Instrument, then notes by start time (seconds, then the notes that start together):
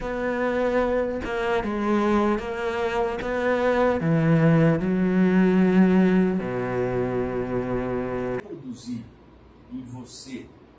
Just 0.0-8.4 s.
cello
0.00 B3
1.24 A#3
1.63 G#3
2.38 A#3
3.21 B3
4.00 E3
4.79 F#3
6.39 B2